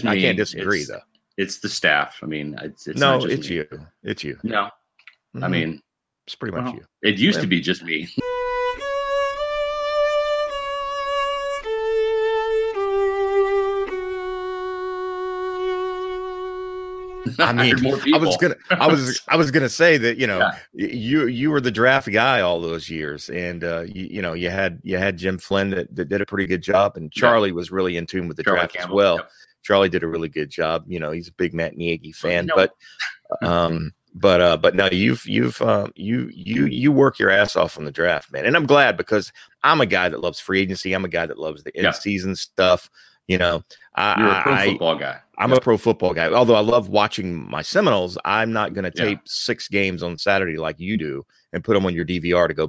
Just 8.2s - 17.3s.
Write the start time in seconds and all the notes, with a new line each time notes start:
8.20 B4
8.79 C#5
9.36 D5
10.49 C#5
11.64 A4
12.74 G4
13.88 F#4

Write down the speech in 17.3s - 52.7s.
I mean, I was gonna, I was, I was gonna say that you know, yeah. you you were the draft guy all those years, and uh, you, you know, you had you had Jim Flynn that, that did a pretty good job, and Charlie yeah. was really in tune with the Charlie draft Campbell, as well. Yep. Charlie did a really good job. You know, he's a big Matt Nagy fan, but um, but uh, but now you've you've uh, you you you work your ass off on the draft, man, and I'm glad because I'm a guy that loves free agency. I'm a guy that loves the in season stuff. You know, I, you're a pro I, football guy. I'm a pro football guy. Although I love watching my Seminoles, I'm not going to tape yeah. six games on Saturday like you do and put them on your DVR to go